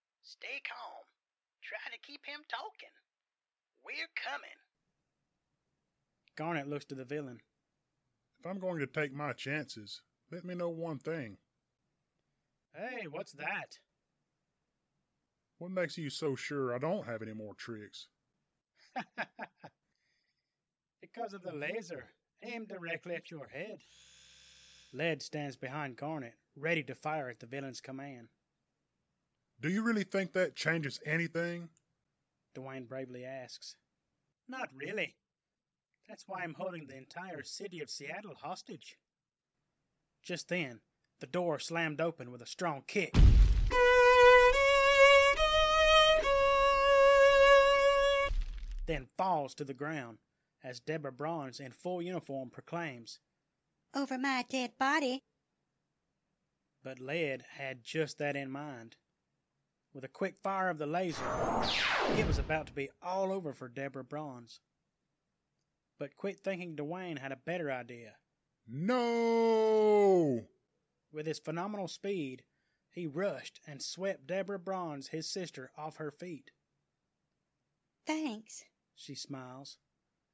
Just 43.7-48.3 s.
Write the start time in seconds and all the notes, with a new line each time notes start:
43.72 B4
44.52 C#5
45.36 D#5
46.22 C#5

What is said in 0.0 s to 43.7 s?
Stay calm. Try to keep him talking. We're coming. Garnet looks to the villain. If I'm going to take my chances, let me know one thing. Hey, what's that? What makes you so sure I don't have any more tricks? because of the laser aimed directly at your head. Led stands behind Garnet, ready to fire at the villain's command. Do you really think that changes anything? Dwayne bravely asks. Not really. That's why I'm holding the entire city of Seattle hostage. Just then, the door slammed open with a strong kick,